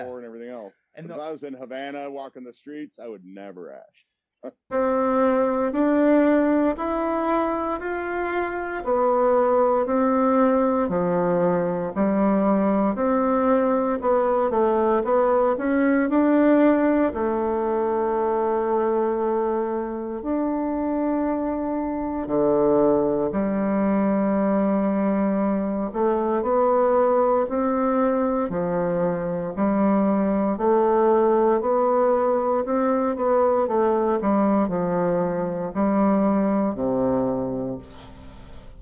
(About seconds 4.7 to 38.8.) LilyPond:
\new Staff \with { instrumentName = "bassoon" } { \time 4/4 \tempo 4 = 58 c'4 d'4 e'4 f'4 | b4 c'4 f4 g4 | c'4 b8 a8 b8 cis'8 d'4 | a2. d'4~ |
d'4 d4 g2~ | g8 a8 b4 c'4 f4 | g4 a4 b4 c'8 b8 | a8 g8 f4 g4 c4 | }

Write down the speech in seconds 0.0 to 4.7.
floor and everything else. And the, if I was in Havana walking the streets, I would never ash.